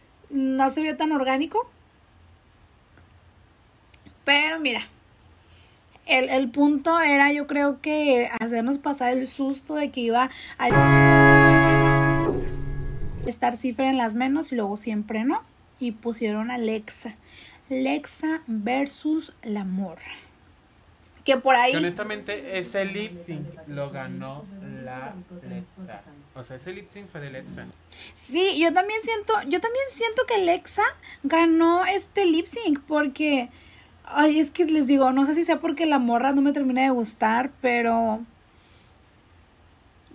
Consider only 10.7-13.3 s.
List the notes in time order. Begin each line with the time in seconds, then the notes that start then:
10.70 C#3 E4 G#4 C#5